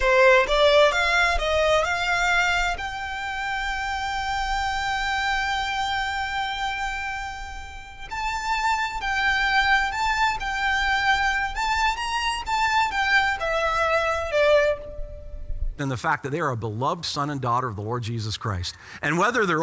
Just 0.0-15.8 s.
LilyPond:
\new Staff \with { instrumentName = "violin" } { \time 4/4 \tempo 4 = 130 c''4 d''4 f''4 dis''4 | f''2 g''2~ | g''1~ | g''1~ |
g''4. a''2 g''8~ | g''4. a''4 g''4.~ | g''4 a''4 ais''4 a''4 | g''4 e''2 d''4 | }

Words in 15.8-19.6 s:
in the fact that they are a beloved son and daughter of the Lord Jesus Christ. And whether they're